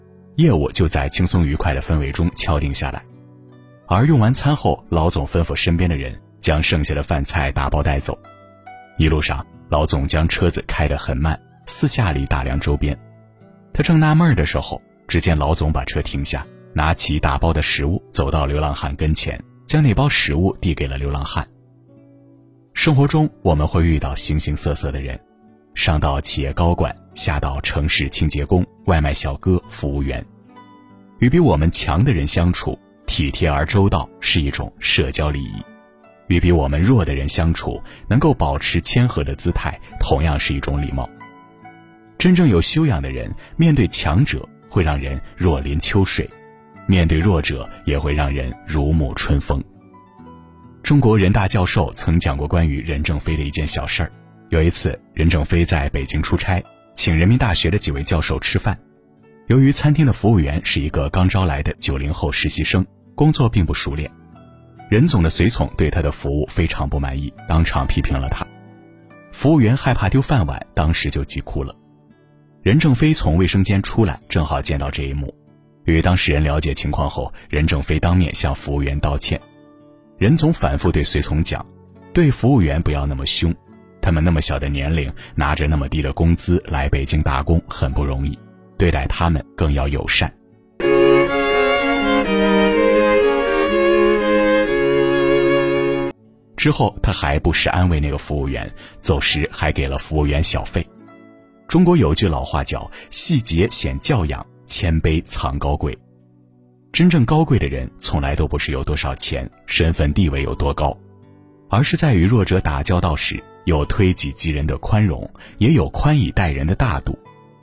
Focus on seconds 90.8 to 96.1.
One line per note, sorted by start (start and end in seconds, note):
90.80 91.26 C#3
90.80 91.28 F4
90.80 91.26 G#4
90.80 91.29 C#5
91.26 91.50 C#4
91.26 91.78 G#4
91.26 91.98 C#5
91.26 92.24 F5
91.52 91.76 C4
91.76 92.00 A#3
91.76 92.24 C#4
92.00 92.24 G#3
92.00 92.24 C5
92.24 92.72 G3
92.24 93.21 D#4
92.24 92.95 A#4
92.24 92.72 D#5
92.72 93.18 G#3
92.72 93.22 C5
92.95 93.43 G#4
93.18 93.66 A#3
93.18 93.45 C#4
93.18 94.19 C#5
93.45 93.70 D#4
93.45 93.69 G4
93.68 94.65 G#3
93.68 94.18 F4
93.68 96.11 G#4
94.19 94.67 D#4
94.19 94.65 C5
94.65 96.11 C#3
94.65 96.11 F4
94.65 96.11 C#5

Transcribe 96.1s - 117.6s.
之后，他还不时安慰那个服务员，走时还给了服务员小费。中国有句老话叫“细节显教养，谦卑藏高贵”。真正高贵的人，从来都不是有多少钱、身份地位有多高，而是在与弱者打交道时，有推己及人的宽容，也有宽以待人的大度。